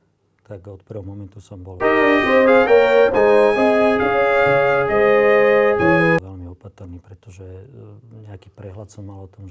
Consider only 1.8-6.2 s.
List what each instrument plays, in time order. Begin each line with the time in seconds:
1.80 tuba D#4, trombone G4, horn A#4, trumpet D#5
2.00 tuba D4
2.25 tuba C4, horn C5
2.45 trombone G#4, trumpet F5
2.65 tuba A#3, trombone A#4, horn C#5, trumpet G5
3.10 tuba G#3, trombone D#4, horn C5, trumpet G#5
3.55 tuba C4, trombone G#4, horn D#5
3.99 tuba C#4, horn C#5, trumpet F5
4.45 tuba C#3
4.88 tuba G#3, horn C5, trumpet D#5
5.78 tuba E3, horn C#5, trumpet G#5
6.00 horn B4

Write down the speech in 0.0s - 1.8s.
tak od prvého momentu som bol